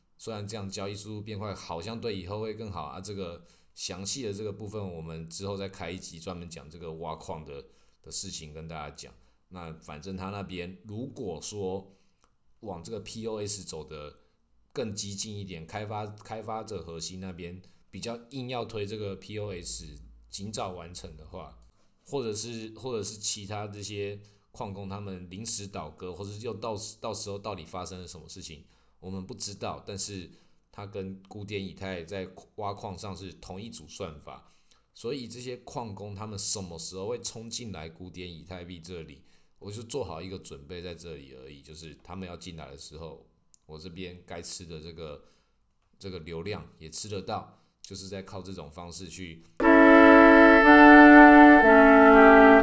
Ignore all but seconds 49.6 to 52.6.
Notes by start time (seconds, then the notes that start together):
49.60 C#4 E4 A4 E5
50.61 D4 F#5
51.62 A3 C#4 E5
52.12 G4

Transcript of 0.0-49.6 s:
虽然这样交易速度变快，好像对以后会更好啊。这个详细的这个部分，我们之后再开一集专门讲这个挖矿的的事情跟大家讲。那反正他那边如果说 往这个 POS 走的 更激进一点，开发开发者核心那边比较硬要推这个 POS 尽早完成的话，或者是或者是其他这些矿工他们临时倒戈，或者又到到时候到底发生了什么事情？我们不知道，但是它跟古典以太在挖矿上是同一组算法，所以这些矿工他们什么时候会冲进来古典以太币这里，我就做好一个准备在这里而已，就是他们要进来的时候，我这边该吃的这个这个流量也吃得到，就是在靠这种方式去